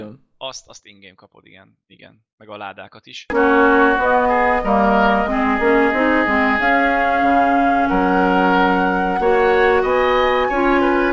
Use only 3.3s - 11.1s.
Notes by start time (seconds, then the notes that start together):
3.30 A#3 C#4 F#4 C#5
3.98 B3 D#5
4.28 G#4
4.64 G3 A#3 A#4
5.25 G#3 C4
5.31 G#4
5.59 A#3 C#4
5.92 C4 D#4
6.25 G#3 C4
6.58 C#4 F5
7.21 C#3
7.87 F#3 A#4 F#5
9.19 A#3 F#4 C#5
9.82 B3 D#5 G#5
10.49 C#4 F4 C#5
10.80 B4